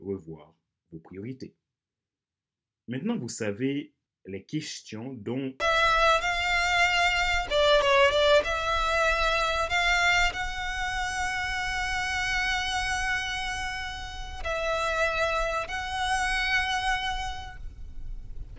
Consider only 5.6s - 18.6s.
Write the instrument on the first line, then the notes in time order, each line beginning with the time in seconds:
violin
5.60 E5
6.21 F5
7.50 D5
7.81 C#5
8.10 D5
8.44 E5
9.69 F5
10.32 F#5
14.43 E5
15.67 F#5